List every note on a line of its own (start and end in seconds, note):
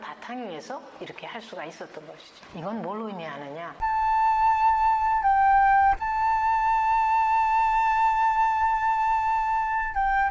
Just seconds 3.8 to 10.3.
3.80 5.22 A5
5.22 5.95 G5
5.99 9.94 A5
9.94 10.30 G5